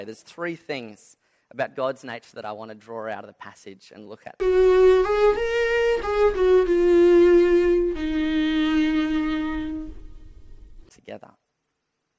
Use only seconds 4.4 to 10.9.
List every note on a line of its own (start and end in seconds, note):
4.40 5.04 F#4
5.04 5.36 G#4
5.36 6.00 A#4
6.02 6.34 G#4
6.35 6.66 F#4
6.66 7.95 F4
7.95 9.88 D#4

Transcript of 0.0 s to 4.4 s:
There's three things about God's nature that I want to draw out of the passage and look at